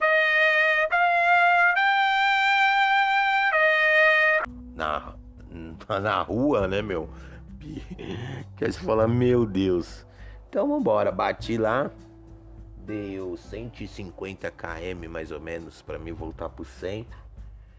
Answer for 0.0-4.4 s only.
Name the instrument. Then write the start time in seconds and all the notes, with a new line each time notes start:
trumpet
0.00 D#5
0.90 F5
1.75 G5
3.51 D#5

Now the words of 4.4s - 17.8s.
na, na rua, né, meu? Que você fala, meu Deus. Então vambora, bati lá, deu 150 km mais ou menos para mim voltar pro centro.